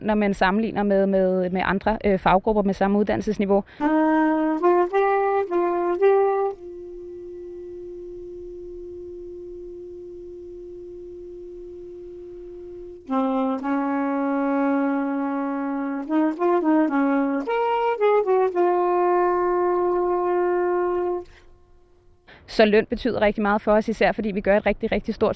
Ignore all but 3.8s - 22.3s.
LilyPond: \new Staff \with { instrumentName = "saxophone" } { \time 4/4 \tempo 4 = 110 dis'4. f'8 g'4 f'4 | g'4 f'2.~ | f'1~ | f'1~ |
f'4 c'4 cis'2~ | cis'2~ cis'8 dis'8 f'8 dis'8 | cis'4 ais'4 gis'8 fis'8 f'4~ | f'1 | }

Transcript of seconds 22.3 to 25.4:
Så løn betyder rigtig meget for os, især fordi vi gør et rigtig, rigtig stort